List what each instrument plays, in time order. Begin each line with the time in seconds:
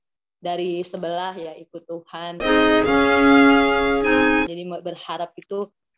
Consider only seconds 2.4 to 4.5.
2.40 double bass C4, clarinet D#4 G#4, violin D#5
2.84 double bass C#4, clarinet C#4, violin F5
4.02 double bass C4, clarinet D#4, violin G#5